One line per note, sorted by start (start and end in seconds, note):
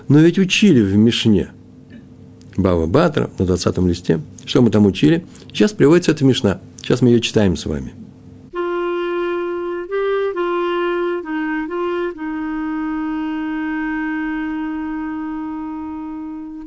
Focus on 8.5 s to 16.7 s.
8.53 9.88 F4
9.88 10.34 G4
10.34 11.22 F4
11.22 11.67 D#4
11.67 12.13 F4
12.14 16.67 D#4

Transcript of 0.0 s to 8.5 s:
Но ведь учили в Мишне. Бава Батра на 20 листе. Что мы там учили? Сейчас приводится эта Мишна. Сейчас мы ее читаем с вами.